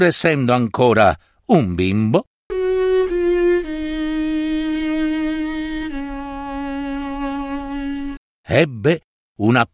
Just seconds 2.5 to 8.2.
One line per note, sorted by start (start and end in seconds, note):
2.50 3.07 F#4
3.09 3.64 F4
3.64 5.90 D#4
5.90 8.17 C#4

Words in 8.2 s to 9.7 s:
ebbe una